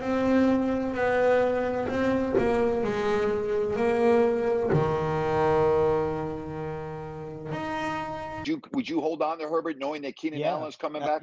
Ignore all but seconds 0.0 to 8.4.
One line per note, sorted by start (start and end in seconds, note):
0.00 0.94 C4
0.94 1.87 B3
1.88 2.35 C4
2.37 2.83 A#3
2.83 3.76 G#3
3.76 4.70 A#3
4.72 7.51 D#3
7.51 8.45 D#4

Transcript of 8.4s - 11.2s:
you would you hold on to Herbert knowing that Keenan Allen is coming Uh, back,